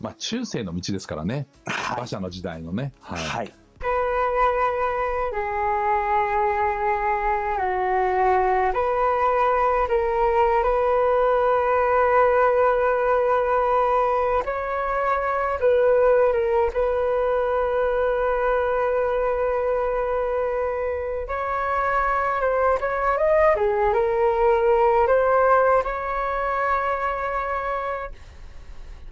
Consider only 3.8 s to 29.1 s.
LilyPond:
\new Staff \with { instrumentName = "flute" } { \time 4/4 \tempo 4 = 79 b'2 gis'2~ | gis'4 fis'4. b'4. | ais'4 b'2.~ | b'2 cis''4. b'8~ |
b'8 ais'8 b'2.~ | b'2. cis''4~ | cis''8 c''8 cis''8 dis''8 gis'8 ais'4. | c''4 cis''2. | }